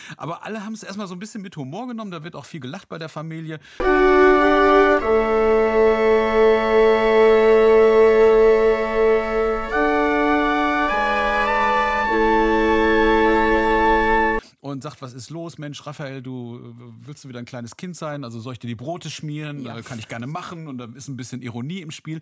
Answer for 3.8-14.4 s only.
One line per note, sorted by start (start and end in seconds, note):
3.80 5.01 D4
3.80 4.39 F#4
3.80 4.98 D5
3.80 5.00 F#5
4.39 4.98 G4
5.00 9.72 A3
5.00 10.88 A4
5.00 9.70 C#5
5.00 9.71 E5
9.70 10.90 D4
9.70 12.05 D5
9.70 10.88 F#5
10.88 12.07 G#3
10.88 12.05 B4
10.88 11.46 G#5
11.46 14.39 A5
12.05 14.39 A3
12.05 14.39 E4
12.05 14.39 C#5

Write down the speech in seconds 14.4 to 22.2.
und sagt, was ist los? Mensch, Raphael, du willst du wieder ein kleines Kind sein? Also soll ich dir die Brote schmieren? Ja. Kann ich gerne machen. Und da ist ein bisschen Ironie im Spiel.